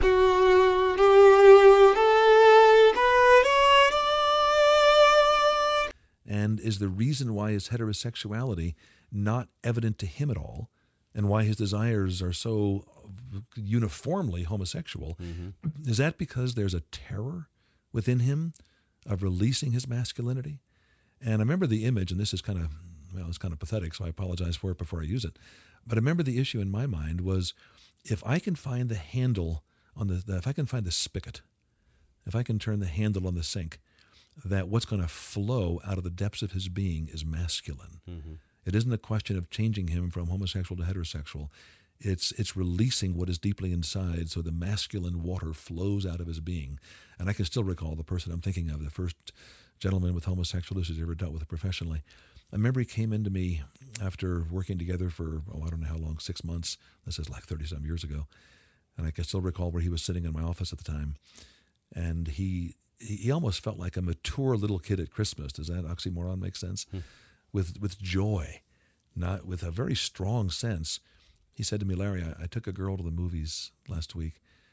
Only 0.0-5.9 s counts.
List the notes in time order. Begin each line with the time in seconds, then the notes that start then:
0.02 F#4
0.97 G4
1.95 A4
2.95 B4
3.43 C#5
3.91 D5